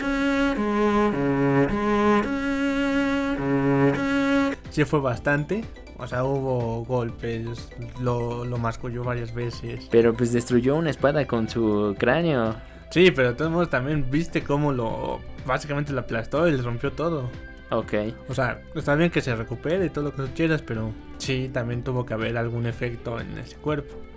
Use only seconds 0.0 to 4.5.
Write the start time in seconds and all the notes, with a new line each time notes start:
0.00 C#4
0.56 G#3
1.12 C#3
1.69 G#3
2.23 C#4
3.37 C#3
3.95 C#4